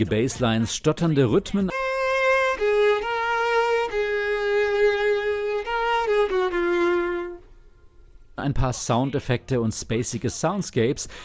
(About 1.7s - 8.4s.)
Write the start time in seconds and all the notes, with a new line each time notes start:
1.70 C5
2.59 G#4
3.01 A#4
3.90 G#4
5.64 A#4
6.07 G#4
6.30 F#4
6.51 F4